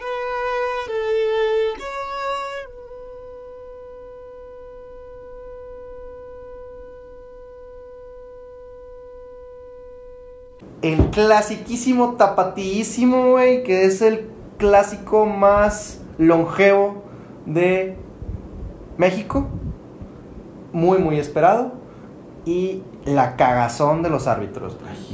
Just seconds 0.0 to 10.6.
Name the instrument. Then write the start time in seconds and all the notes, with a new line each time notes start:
violin
0.00 B4
0.87 A4
1.79 C#5
2.65 B4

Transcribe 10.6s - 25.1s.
El clasiquísimo tapatíísimo, güey, que es el clásico más longevo de México. Muy, muy esperado. Y la cagazón de los árbitros, güey.